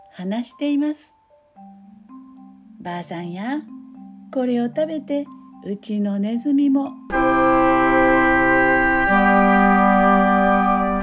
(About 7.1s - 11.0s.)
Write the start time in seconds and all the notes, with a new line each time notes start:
7.10 C3 E4 G4 C5
9.06 G3 B3 D5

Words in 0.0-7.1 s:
話しています。ばあさんやこれを食べてうちのネズミも